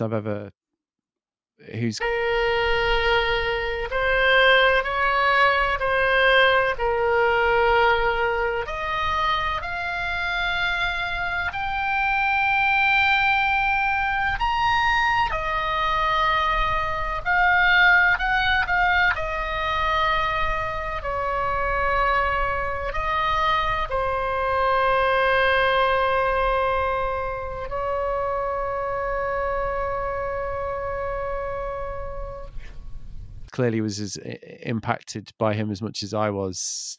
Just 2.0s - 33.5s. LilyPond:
\new Staff \with { instrumentName = "oboe" } { \time 4/4 \tempo 4 = 63 ais'2 c''4 cis''4 | c''4 ais'2 dis''4 | f''2 g''2~ | g''4 ais''4 dis''2 |
f''4 fis''8 f''8 dis''2 | cis''2 dis''4 c''4~ | c''2. cis''4~ | cis''1 | }